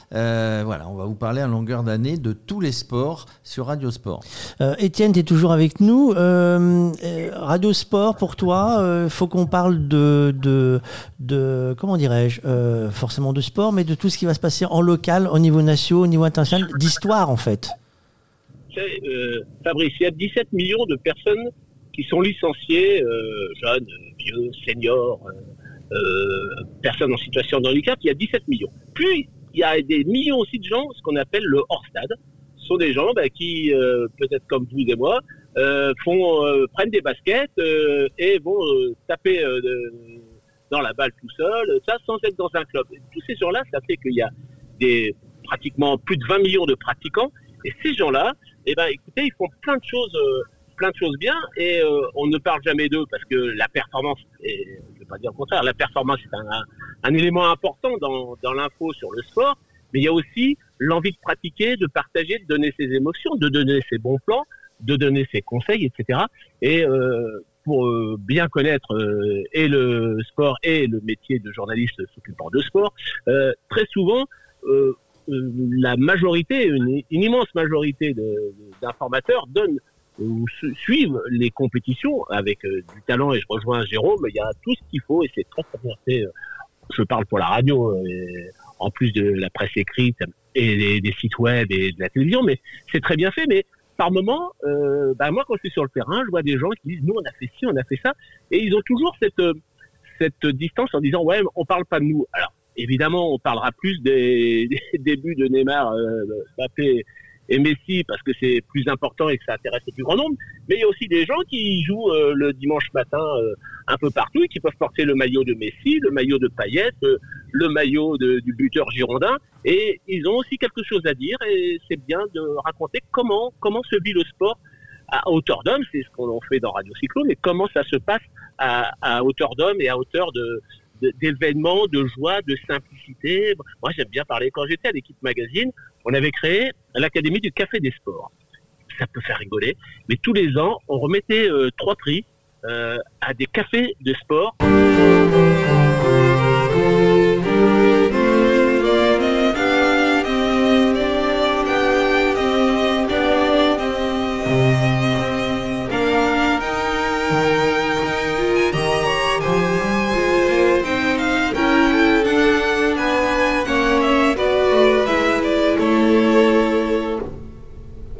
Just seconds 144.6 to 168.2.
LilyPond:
<<
  \new Staff \with { instrumentName = "violin" } { \time 4/4 \tempo 4 = 85 g'4 c''2. | ais'4 c''4 d''8 dis''8 f''4 | dis''4 d''4 g''4 dis''4 | d''4 dis''2. |
f''4 g''2~ g''8. gis''16 | ais''4 gis''2 g''8 f''8 | g''4 fis''4 gis''4 fis''8 e''8 | d''4 e''8 d''8 cis''2 | }
  \new Staff \with { instrumentName = "violin" } { \time 4/4 d'4 g'4 f'8 ais'8 a'4 | g'4 f'2 g'4~ | g'1~ | g'1 |
ais'1 | dis''8 cis''8 c''2. | ais'8 a'4. b'4 cis''4 | b'2 a'2 | }
  \new Staff \with { instrumentName = "viola" } { \time 4/4 ais8 a8 g4 g'4 f'4 | d'4 c'4 ais8 c'8 d'4 | c'4 d'2 c'4 | d'4 c'2. |
d'4 dis'2~ dis'8 f'8 | g'2 f'4 dis'4 | e'4 d'2 cis'4 | fis'4 e'2. | }
  \new Staff \with { instrumentName = "double bass" } { \time 4/4 g8 f8 e8 d8 c4 f4 | g4 a4 ais4 b4 | c'2 b4 c'4 | b4 c'4 c4 c'4 |
ais4 dis'4 dis4 dis'4 | dis4 f8 g8 gis8 ais8 c'4 | cis'4 d'4 b4 ais4 | b8 a8 gis4 a2 | }
>>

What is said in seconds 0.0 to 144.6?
voilà, on va vous parler à longueur d'année de tous les sports sur Radio Sport. Euh, Étienne, tu es toujours avec nous. Euh, euh, Radio Sport, pour toi, il faut qu'on parle de, de, de comment dirais-je, forcément de sport, mais de tout ce qui va se passer en local, au niveau national, au niveau international, d'histoire en fait. Fabrice, il y a 17 millions de personnes qui sont licenciées, jeunes, vieux, seniors, personnes en situation de handicap. Il y a 17 millions. Puis, il y a des millions aussi de gens, ce qu'on appelle le hors-stade sont des gens bah, qui, euh, peut-être comme vous et moi, euh, font, euh, prennent des baskets et vont taper dans la balle tout seul, ça sans être dans un club. tous ces gens-là, ça fait qu'il y a des pratiquement plus de 20 millions de pratiquants. Et ces gens-là, eh ben, écoutez, ils font plein de choses, plein de choses bien, et on ne parle jamais d'eux parce que la performance, je ne vais pas dire le contraire, la performance est un, un élément important dans, dans l'info sur le sport, mais il y a aussi l'envie de pratiquer, de partager, de donner ses émotions, de donner ses bons plans, de donner ses conseils, etc. Et euh, pour euh, bien connaître euh, et le sport et le métier de journaliste s'occupant de sport, euh, très souvent, euh, la majorité, une, une immense majorité d'informateurs donnent ou suivent les compétitions avec du talent et je rejoins Jérôme, il y a tout ce qu'il faut et c'est très très Je parle pour la radio, et en plus de la presse écrite et des, sites web et de la télévision, mais c'est très bien fait. Mais par moment, euh, bah moi quand je suis sur le terrain, je vois des gens qui disent nous on a fait ci, on a fait ça, et ils ont toujours cette cette distance en disant ouais on parle pas de nous. Alors évidemment on parlera plus des, des débuts de Neymar, euh, Mbappé et Messi parce que c'est plus important et que ça intéresse le plus grand nombre. Mais il y a aussi des gens qui jouent euh, le dimanche matin euh, un peu partout et qui peuvent porter le maillot de Messi, le maillot de Payet, euh, le maillot de, du buteur girondin. Et ils ont aussi quelque chose à dire et c'est bien de raconter comment comment se vit le sport à hauteur d'homme, c'est ce qu'on fait dans Radio Cyclo, mais comment ça se passe à, à hauteur d'homme et à hauteur de, d'événements, de, joie, de simplicité. Moi, j'aime bien parler. Quand j'étais à l'équipe magazine, on avait créé l'Académie du Café des Sports. Ça peut faire rigoler, mais tous les ans, on remettait euh, trois prix euh, à des cafés de sport.